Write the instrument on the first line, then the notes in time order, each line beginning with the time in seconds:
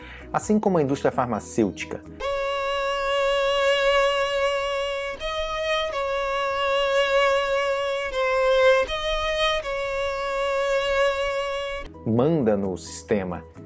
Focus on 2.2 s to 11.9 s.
violin
2.20 C#5
5.20 D#5
5.92 C#5
8.11 C5
8.87 D#5
9.62 C#5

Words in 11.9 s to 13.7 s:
manda no sistema